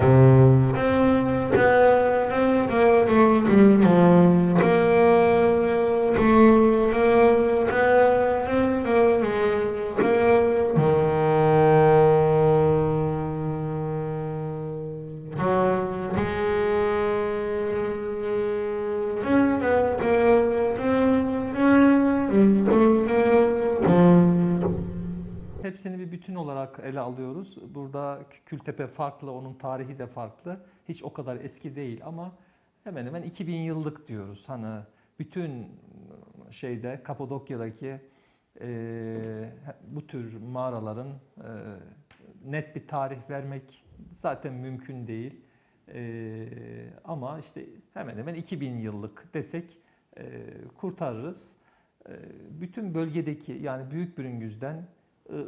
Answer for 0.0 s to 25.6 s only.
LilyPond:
\new Staff \with { instrumentName = "double bass" } { \time 4/4 \tempo 4 = 78 c4 c'4 b4 c'8 ais8 | a8 g8 f4 ais2 | a4 ais4 b4 c'8 ais8 | gis4 ais4 dis2~ |
dis1 | fis4 gis2.~ | gis4 cis'8 b8 ais4 c'4 | cis'4 g8 a8 ais4 f4 | }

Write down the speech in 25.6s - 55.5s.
hepsini bir bütün olarak ele alıyoruz. Burada Kültepe farklı, onun tarihi de farklı. Hiç o kadar eski değil ama hemen hemen 2000 yıllık diyoruz. Hani bütün şeyde Kapadokya'daki e, bu tür mağaraların e, net bir tarih vermek zaten mümkün değil. Ee, ama işte hemen hemen 2000 yıllık desek e, kurtarırız. E, bütün bölgedeki yani Büyük Bürüngüz'den e,